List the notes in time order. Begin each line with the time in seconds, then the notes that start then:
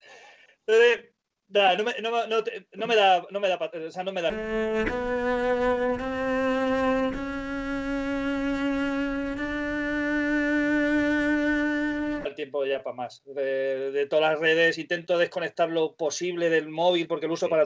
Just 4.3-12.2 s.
4.30 A3
4.88 B3
5.99 C4
7.14 C#4
9.37 D4